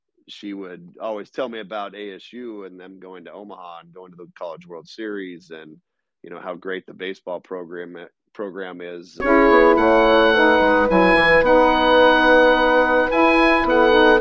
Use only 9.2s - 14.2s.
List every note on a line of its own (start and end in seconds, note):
9.20 9.50 C#4
9.20 10.33 E4
9.20 9.79 G#4
9.20 9.76 C#5
9.50 9.76 B3
9.76 10.59 A3
9.76 10.33 C#5
9.76 10.87 F#5
10.33 10.88 D#4
10.33 13.67 B4
10.60 10.88 G#3
10.88 11.14 F#3
10.88 11.43 E4
10.88 11.44 G#5
11.14 11.42 E3
11.42 13.08 B3
11.42 13.09 D#4
11.42 13.11 F#5
13.10 13.90 E4
13.10 13.64 E4
13.10 13.66 G#5
13.64 14.20 B3
13.64 14.20 A4
13.64 14.20 F#5
13.90 14.18 D#4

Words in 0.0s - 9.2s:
she would always tell me about ASU and them going to Omaha and going to the College World Series and you know how great the baseball program program is.